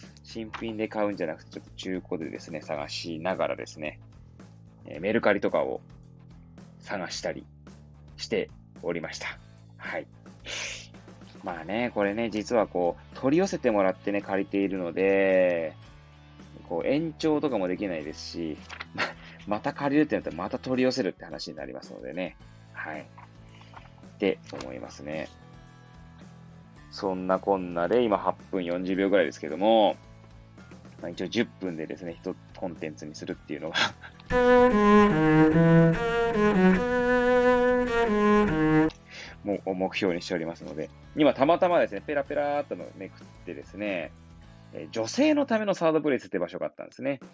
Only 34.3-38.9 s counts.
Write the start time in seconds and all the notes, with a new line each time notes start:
34.31 B3
34.71 G#3
35.11 D#3
35.53 E3
35.95 A#3
36.34 G#3
36.54 F#3
36.75 B3
37.87 A#3
38.07 G#3
38.48 D#3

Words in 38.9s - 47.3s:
もう目標にしておりますので、今たまたまですね、ペラペラーっとめくってですね、え女性のためのサードプレイスって場所があったんですね。